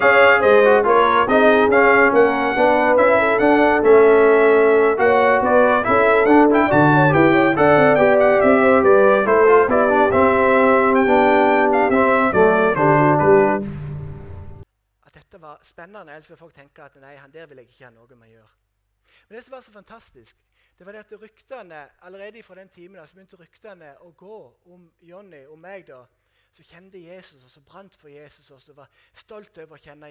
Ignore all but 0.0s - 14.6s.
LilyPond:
<<
  \new Staff \with { instrumentName = "trumpet" } { \time 4/4 \tempo 4 = 141 f''4 dis''4 cis''4 dis''4 | f''4 fis''2 e''4 | fis''4 e''2~ e''8. fis''16~ | fis''8. d''4 e''4 fis''8 g''8 a''16~ |
a''8. g''4 fis''4 g''8 fis''8 e''16~ | e''8. d''4 c''4 d''4 e''16~ | e''4.~ e''16 g''4.~ g''16 f''8 | e''4 d''4 c''4 b'4 | }
  \new Staff \with { instrumentName = "horn" } { \time 4/4 cis''4 c''4 ais'4 gis'4~ | gis'4 ais'4 b'4. a'8~ | a'2.~ a'8. cis''16~ | cis''8. b'4 a'2 d''16~ |
d''16 cis''8 b'8 cis''8 d''2~ d''16~ | d''16 c''8 b'4 a'4 g'4~ g'16~ | g'1~ | g'4 a'4 g'8 fis'8 g'4 | }
  \new Staff \with { instrumentName = "trombone" } { \time 4/4 gis'4. fis'8 f'4 dis'4 | cis'2 d'4 e'4 | d'4 cis'2~ cis'8. fis'16~ | fis'4.~ fis'16 e'4 d'8 e'8 fis'16~ |
fis'8. g'4 a'4 g'4~ g'16~ | g'4.~ g'16 e'8 f'8 e'8 d'8 c'16~ | c'2 d'2 | c'4 a4 d'2 | }
  \new Staff \with { instrumentName = "tuba" } { \time 4/4 cis'4 gis4 ais4 c'4 | cis'4 ais4 b4 cis'4 | d'4 a2~ a8. ais16~ | ais8. b4 cis'4 d'4 d16~ |
d8. e'4 d'8 c'8 b4 c'16~ | c'8. g4 a4 b4 c'16~ | c'2 b2 | c'4 fis4 d4 g4 | }
>>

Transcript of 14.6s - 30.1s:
at, dette var spennende, eller så vil folk tenke at nei, han der vil jeg ikke ha noe med å gjøre. Men det som var så fantastisk, det var det at ryktene, allerede fra den timen så begynte ryktene å gå om Jonny, og meg. da, som kjente Jesus, og som brant for Jesus, og som var stolt over å kjenne